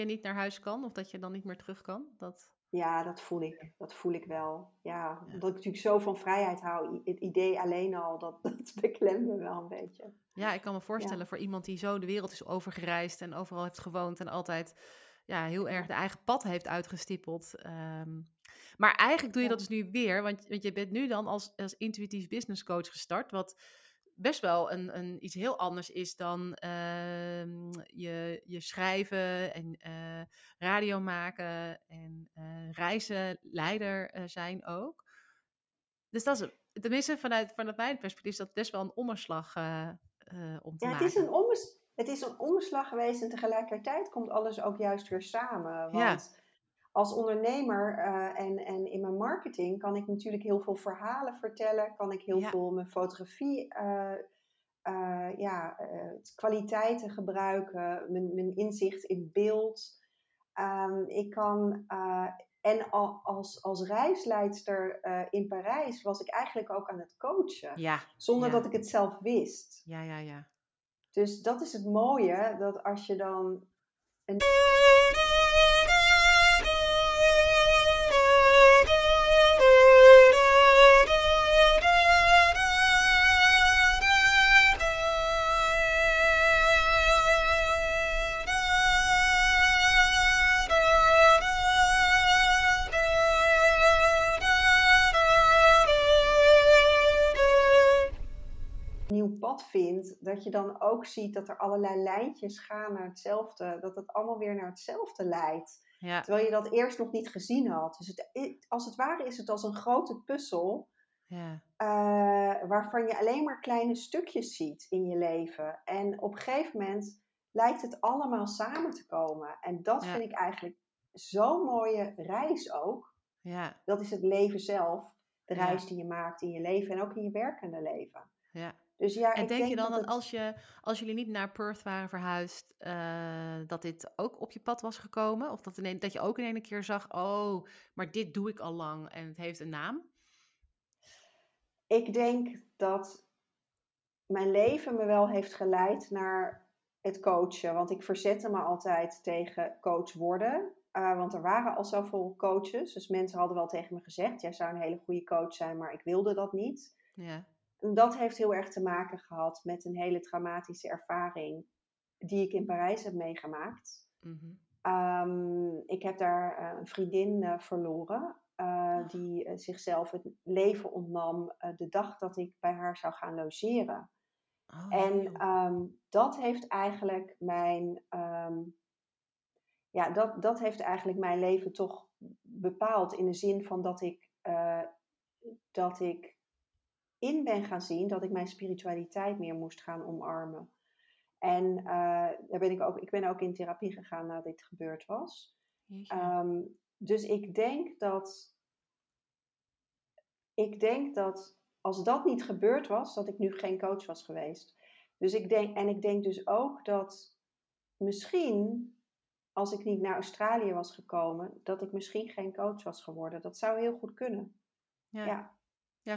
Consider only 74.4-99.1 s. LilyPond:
\new Staff \with { instrumentName = "violin" } { \time 4/4 \tempo 4 = 81 cis''4 dis''4 f''4 dis''4~ | dis''4 cis''4 dis''4 c''4 | cis''4 dis''4 f''4 fis''4~ | fis''4 g''4 e''2~ |
e''2. fis''4~ | fis''2 e''4 fis''4~ | fis''4 e''2 fis''4 | e''4 d''2 cis''4 | }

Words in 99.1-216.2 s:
nieuw pad vindt, dat je dan ook ziet dat er allerlei lijntjes gaan naar hetzelfde, dat het allemaal weer naar hetzelfde leidt. Ja. Terwijl je dat eerst nog niet gezien had. Dus het, als het ware is het als een grote puzzel, ja. uh, waarvan je alleen maar kleine stukjes ziet in je leven. En op een gegeven moment lijkt het allemaal samen te komen. En dat Ja. vind ik eigenlijk zo'n mooie reis ook. Ja, Dat is het leven zelf, de reis die je maakt in je leven en ook in je werkende leven. ja. Dus ja, En ik denk je dan dat het- als, je, als jullie niet naar Perth waren verhuisd, eh, dat dit ook op je pad was gekomen? Of dat, dat je ook in een keer zag, oh, maar dit doe ik al lang en het heeft een naam? Ik denk dat mijn leven me wel heeft geleid naar het coachen. Want ik verzette me altijd tegen coach worden. Uh, want er waren al zoveel coaches. Dus mensen hadden wel tegen me gezegd: jij zou een hele goede coach zijn, maar ik wilde dat niet. Ja, dat heeft heel erg te maken gehad met een hele traumatische ervaring die ik in Parijs heb meegemaakt. mhm. Um, ik heb daar uh, een vriendin uh, verloren. Uh, die uh, zichzelf het leven ontnam uh, de dag dat ik bij haar zou gaan logeren. Oh, en um, dat heeft eigenlijk mijn. Um, ja, dat, dat heeft eigenlijk mijn leven toch bepaald. In de zin van dat ik, dat ik in ben gaan zien dat ik mijn spiritualiteit meer moest gaan omarmen. En uh, daar ben ik, ook, ik ben ook in therapie gegaan nadat dit gebeurd was. Um, dus ik denk dat. Ik denk dat als dat niet gebeurd was, dat ik nu geen coach was geweest. Dus ik denk, en ik denk dus ook dat misschien, als ik niet naar Australië was gekomen, dat ik misschien geen coach was geworden. Dat zou heel goed kunnen. ja. Ja. Ja,